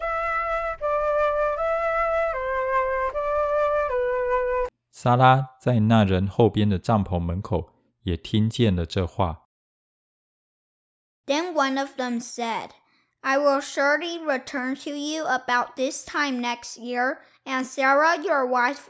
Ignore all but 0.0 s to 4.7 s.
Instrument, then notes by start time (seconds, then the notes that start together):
flute
0.00 E5
0.80 D5
1.57 E5
2.33 C5
3.13 D5
3.89 B4